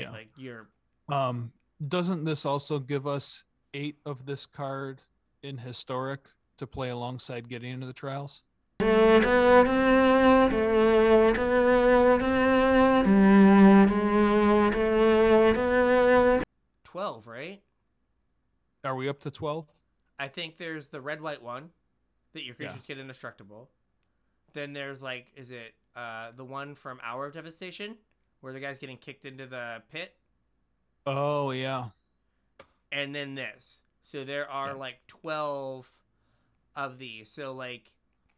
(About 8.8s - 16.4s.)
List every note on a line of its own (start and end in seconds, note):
8.80 9.22 A3
9.24 9.66 B3
9.66 10.50 C4
10.51 11.35 A3
11.36 12.20 B3
12.20 13.04 C4
13.04 13.87 G3
13.87 14.72 G#3
14.73 15.55 A3
15.55 16.39 B3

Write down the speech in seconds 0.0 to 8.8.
Yeah. Like you're Um, doesn't this also give us eight of this card in historic to play alongside Gideon of the Trials?